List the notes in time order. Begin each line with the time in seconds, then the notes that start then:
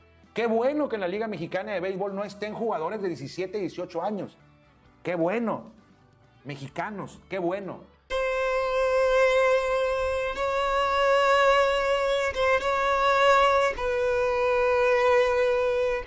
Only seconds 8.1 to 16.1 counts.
8.10 C5
10.35 C#5
12.34 C5
12.60 C#5
13.76 B4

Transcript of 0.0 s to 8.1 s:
Qué bueno que en la Liga Mexicana de Béisbol no estén jugadores de 17, 18 años. Qué bueno. Mexicanos, qué bueno.